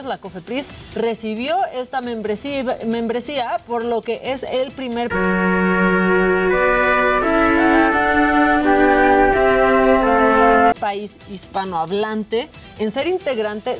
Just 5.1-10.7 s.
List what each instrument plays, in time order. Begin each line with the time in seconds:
5.10 cello F#3 F#4, trumpet A#4, flute C#5
6.49 cello B3, trumpet B4, flute D5
7.21 cello C#4 E4, trumpet A4, flute E5
7.57 flute F#5
7.73 flute G5
7.91 cello D4, flute F#5
8.60 cello B3, trumpet G4, flute G5
9.33 cello C4, flute E5
10.01 cello A3, trumpet A4, flute F5
10.19 flute E5
10.39 flute F5